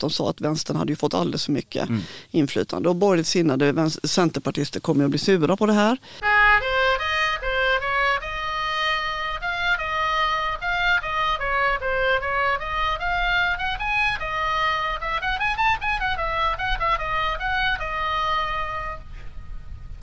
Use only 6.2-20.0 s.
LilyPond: \new Staff \with { instrumentName = "oboe" } { \time 4/4 \tempo 4 = 150 gis'4 c''4 dis''4 c''4 | cis''4 dis''2. | f''4 dis''2 f''4 | dis''4 cis''4 c''4 cis''4 |
dis''4 f''4. fis''8 gis''4 | dis''2 e''8 fis''8 gis''8 a''8 | gis''8 fis''8 e''4 fis''8 e''8 dis''4 | fis''4 dis''2. | }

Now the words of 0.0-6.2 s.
De sa att vänstern hade ju fått alldeles för mycket mm. inflytande och borgerligt sinnade centerpartister kommer att bli sura på det här.